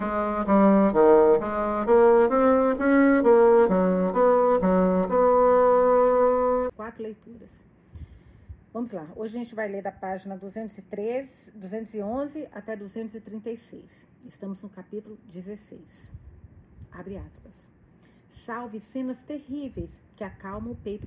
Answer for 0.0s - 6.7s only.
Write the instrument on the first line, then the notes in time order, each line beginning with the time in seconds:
bassoon
0.00 G#3
0.46 G3
0.92 D#3
1.40 G#3
1.85 A#3
2.29 C4
2.78 C#4
3.23 A#3
3.68 F#3
4.13 B3
4.61 F#3
5.08 B3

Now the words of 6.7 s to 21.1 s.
quatro leituras. Vamos lá, hoje a gente vai ler da página 203, 211 até 236. Estamos no capítulo 16. Abre aspas salve cenas terríveis que acalmam o peito